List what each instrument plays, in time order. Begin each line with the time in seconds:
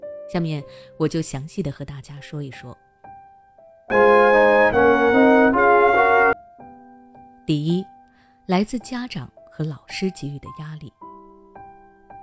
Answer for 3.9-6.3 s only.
3.90 tuba G#3, trombone F4, horn C5, trumpet G#5
4.32 trombone D#4
4.72 tuba A#3, trombone C#4, horn A#4, trumpet F#5
5.11 tuba C4, trombone D#4
5.52 tuba C#4, trombone F4, horn G#4, trumpet F5
5.95 trombone F#4, horn A#4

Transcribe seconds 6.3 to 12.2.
第一，来自家长和老师给予的压力。